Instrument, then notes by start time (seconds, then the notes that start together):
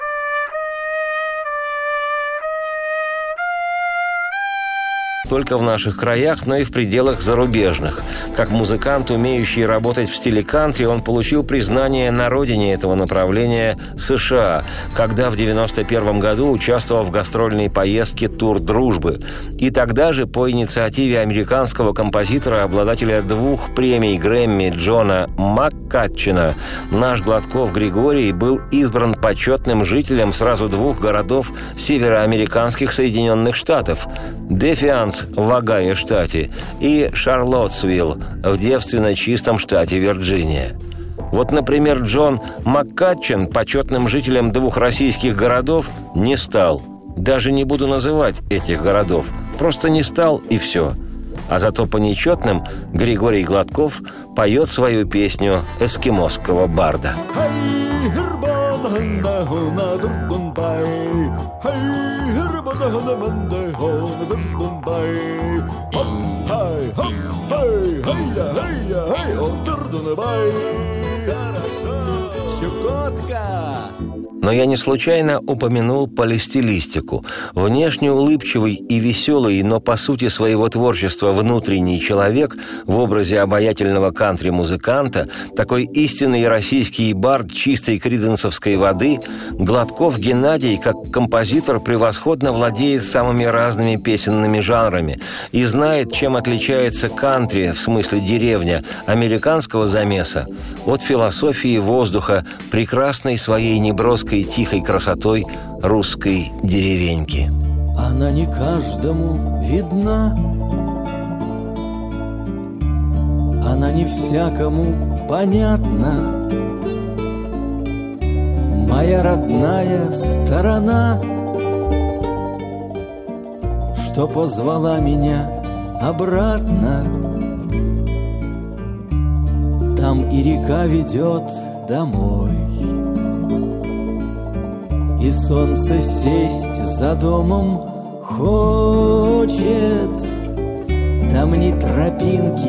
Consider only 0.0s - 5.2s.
trumpet
0.00 D5
0.51 D#5
1.44 D5
2.41 D#5
3.37 F5
4.31 G5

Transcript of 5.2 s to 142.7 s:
только в наших краях, но и в пределах зарубежных. Как музыкант, умеющий работать в стиле кантри, он получил признание на родине этого направления США, когда в 91 году участвовал в гастрольной поездке «Тур дружбы». И тогда же по инициативе американского композитора, обладателя двух премий Грэмми Джона Маккатчина, наш Гладков Григорий был избран почетным жителем сразу двух городов североамерики американских Соединенных Штатов, Дефианс в Огайо штате и Шарлоттсвилл в девственно чистом штате Вирджиния. Вот, например, Джон Маккатчен почетным жителем двух российских городов не стал. Даже не буду называть этих городов. Просто не стал и все. А зато по нечетным Григорий Гладков поет свою песню эскимосского барда. Hey, hula hula Monday, hula Bombay. Hum, hi, hum, hi, hey, hey, hey, hey, hula Bombay. Но я не случайно упомянул полистилистику. Внешне улыбчивый и веселый, но по сути своего творчества внутренний человек в образе обаятельного кантри-музыканта, такой истинный российский бард чистой криденсовской воды, Гладков Геннадий, как композитор, превосходно владеет самыми разными песенными жанрами и знает, чем отличается кантри, в смысле деревня, американского замеса, от философии воздуха, прекрасной своей неброской и тихой красотой русской деревеньки. Она не каждому видна, Она не всякому понятна. Моя родная сторона, Что позвала меня обратно. Там и река ведет домой. И солнце сесть за домом хочет. Там ни тропинки